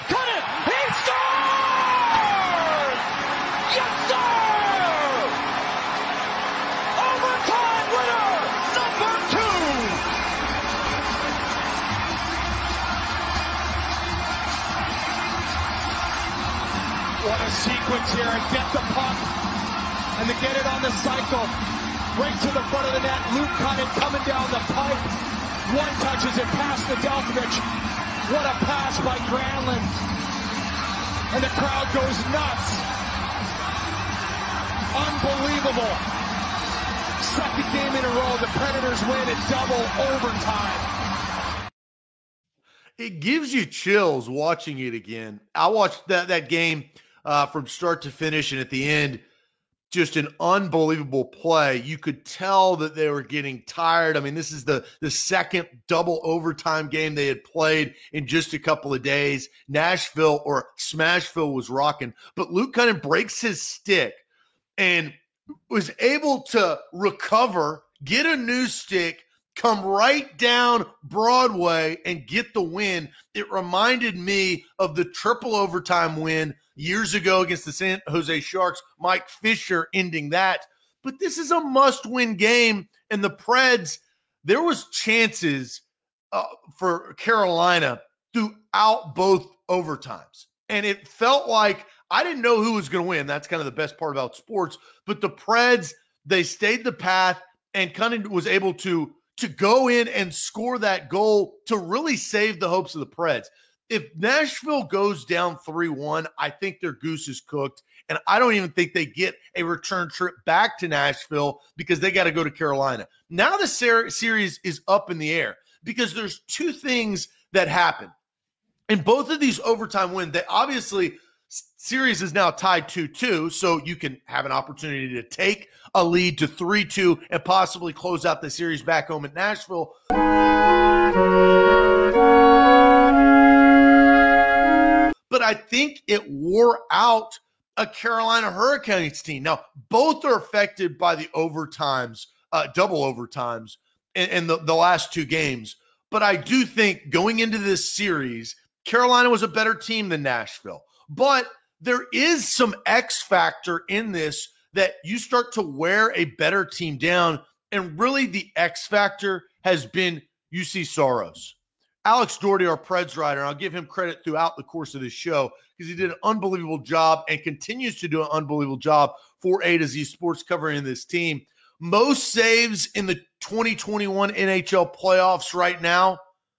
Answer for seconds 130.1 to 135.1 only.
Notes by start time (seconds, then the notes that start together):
130.10 G#3 D#4 B4 G#5
130.65 F4
131.11 F#3 F#4 A#4 C#5
131.65 G#3
132.11 A#3 C#4 C#5 F#5
132.61 B3
133.10 C#4 F5
133.16 G#4
134.62 D#4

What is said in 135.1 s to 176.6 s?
But I think it wore out a Carolina Hurricanes team. Now both are affected by the overtimes uh, double overtimes in, in the, the last two games. But I do think going into this series Carolina was a better team than Nashville. But there is some X factor in this that you start to wear a better team down. And really, the X factor has been Juuse Saros. Alex Doherty, our Preds writer, I'll give him credit throughout the course of this show because he did an unbelievable job and continues to do an unbelievable job for A to Z Sports covering this team. most saves in the 2021 NHL playoffs right now,